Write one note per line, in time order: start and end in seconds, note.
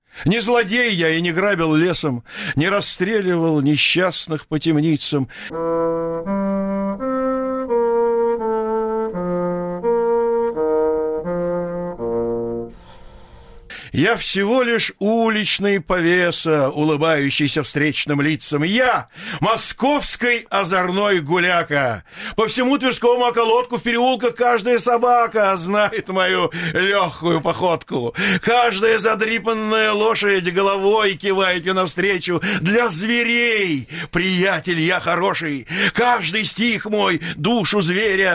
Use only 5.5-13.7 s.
5.50 6.21 E3
6.25 6.96 G3
6.98 7.67 C4
7.67 8.37 A#3
8.37 9.09 A3
9.12 9.81 F3
9.81 10.52 A#3
10.53 11.23 D#3
11.23 11.94 F3
11.96 12.68 A#2